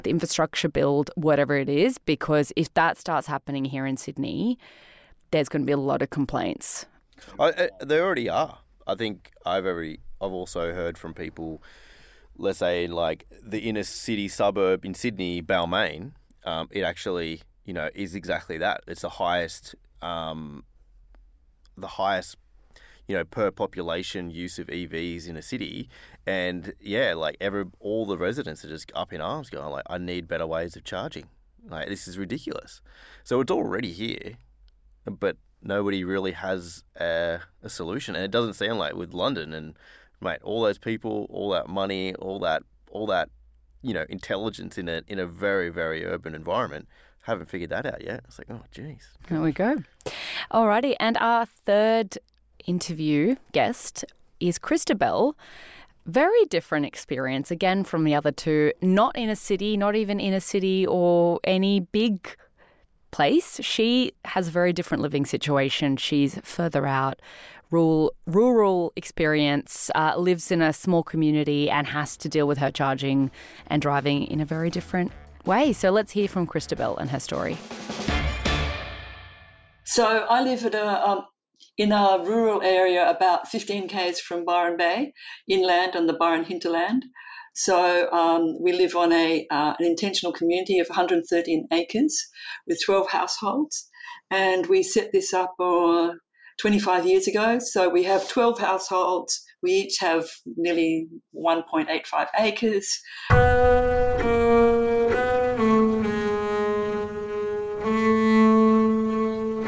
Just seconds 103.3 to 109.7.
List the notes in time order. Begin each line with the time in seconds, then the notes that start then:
103.30 B3
104.20 A#3
105.13 B3
105.57 A3
106.02 G#3
107.84 A3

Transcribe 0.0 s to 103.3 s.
the infrastructure build, whatever it is, because if that starts happening here in Sydney, there's going to be a lot of complaints. I, I, they already are. I think I've already. I've also heard from people, let's say like the inner city suburb in Sydney, Balmain. Um, it actually, you know, is exactly that. It's the highest, um, the highest, you know, per population use of EVs in a city, and yeah, like every all the residents are just up in arms, going like, I need better ways of charging. Like this is ridiculous. So it's already here but nobody really has a, a solution. And it doesn't sound like with London and mate, all those people, all that money, all that, all that, you know, intelligence in a in a very very urban environment, haven't figured that out yet. It's like, oh, jeez. There we go. Alrighty, and our third interview guest is Christobel. Very different experience again from the other two. Not in a city, not even in a city or any big place. She has a very different living situation. She's further out, rural, rural experience, uh, lives in a small community, and has to deal with her charging and driving in a very different way. So let's hear from Christobel and her story. So I live at a um, in a rural area about 15 k's from Byron Bay, inland on the Byron hinterland. So um, we live on a uh, an intentional community of 113 acres with 12 households, and we set this up uh, 25 years ago. So we have 12 households. We each have nearly 1.85 acres.